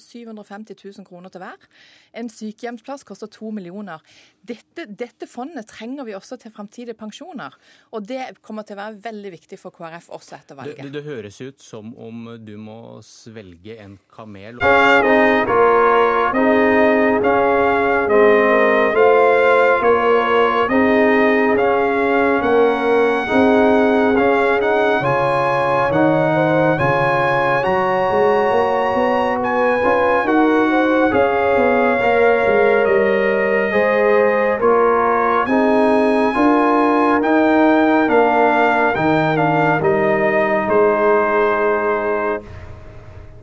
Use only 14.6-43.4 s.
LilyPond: <<
  \new Staff \with { instrumentName = "trumpet" } { \time 4/4 \tempo 4 = 69 f''8 dis''8 cis''4 dis''4 f''4 | dis''4 f''4 cis''4 dis''4 | f''4 fis''2 f''8 fis''8 | gis''4 fis''4 gis''4 ais''4~ |
ais''4 gis''4 fis''4 f''4~ | f''4 dis''2 cis''4 | gis''2 g''4 f''4 | g''8 f''8 dis''4 c''2 | }
  \new Staff \with { instrumentName = "horn" } { \time 4/4 gis'4 ais'4 gis'2~ | gis'8 ais'8 c''4 ais'4 gis'4~ | gis'4 ais'4 gis'2 | cis''4. c''8 cis''2~ |
cis''4 b'4 ais'8 c''8 cis''4~ | cis''2 c''4 ais'4 | gis'4 ais'2.~ | ais'2 gis'2 | }
  \new Staff \with { instrumentName = "trombone" } { \time 4/4 cis'8 dis'8 f'4 dis'4 cis'4 | c'4 f'2 dis'4 | cis'2 dis'4 cis'8 dis'8 | f'4 dis'4 f'4 fis'4~ |
fis'4. f'8 fis'4 gis'4 | ais'2 gis'4 f'4 | dis'4 f'4 dis'4 d'4 | dis'8 d'8 dis'2. | }
  \new Staff \with { instrumentName = "tuba" } { \time 4/4 cis'8 c'8 ais4 c'4 cis'4 | gis4 a4 ais4 c'4 | cis'4 ais4 c'4 cis'4 | cis4 dis4 cis4 fis8 gis8 |
ais8 b4 cis'8 dis'4 cis'8 b8 | ais8 gis8 g4 gis4 ais4 | c'4 d'4 dis'4 ais4 | dis4 g4 gis2 | }
>>